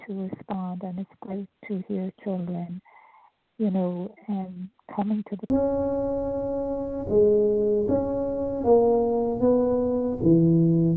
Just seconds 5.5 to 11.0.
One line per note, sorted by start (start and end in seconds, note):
5.50 7.06 C#4
7.08 7.86 G#3
7.88 8.64 C#4
8.64 9.40 A#3
9.40 10.18 B3
10.22 10.97 E3